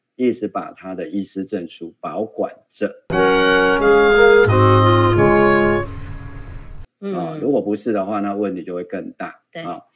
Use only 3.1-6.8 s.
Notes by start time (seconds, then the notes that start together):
3.10 F#3 C#4 A#4 F#5
3.79 G#3 G#4 F5
4.14 A#3
4.45 G#2 C4 F#4 D#5
4.82 F4
5.14 C#3 G#3 C#5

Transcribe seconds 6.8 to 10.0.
嗯、啊，如果不是的话，那问题就会更大。对啊，